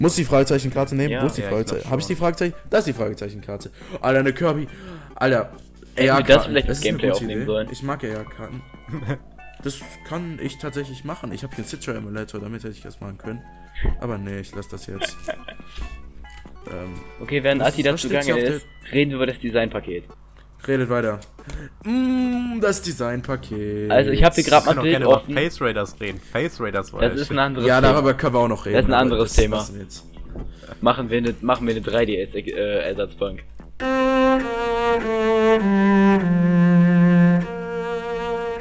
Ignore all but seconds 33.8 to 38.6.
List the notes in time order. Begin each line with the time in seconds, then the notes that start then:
33.80 C4
34.41 A#3
35.02 A3
35.60 G3
36.21 F3
37.42 A#3